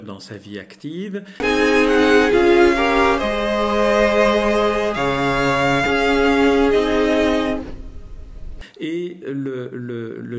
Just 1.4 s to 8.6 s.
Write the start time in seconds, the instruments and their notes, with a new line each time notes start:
1.40 cello C4, viola D#4, violin G#4 G#5
1.87 violin F#5
2.30 cello C#4, viola F4, violin F5
2.76 viola G4, violin A#4
3.17 cello G#3, viola G#4, violin C5 D#5
4.93 cello C#3, violin C#5 F5
5.83 cello C#4, viola C#4, violin G#4
6.70 cello C4, viola D#4, violin D#5